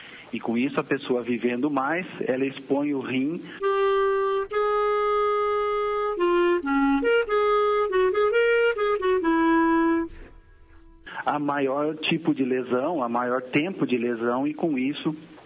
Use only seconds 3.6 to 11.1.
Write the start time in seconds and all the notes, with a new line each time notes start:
3.60 G4
4.51 G#4
6.17 F4
6.62 C#4
7.02 A#4
7.27 G#4
7.90 F#4
8.12 G#4
8.31 A#4
8.76 G#4
8.99 F#4
9.20 E4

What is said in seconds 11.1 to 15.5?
a maior tipo de lesão, a maior tempo de lesão, e com isso,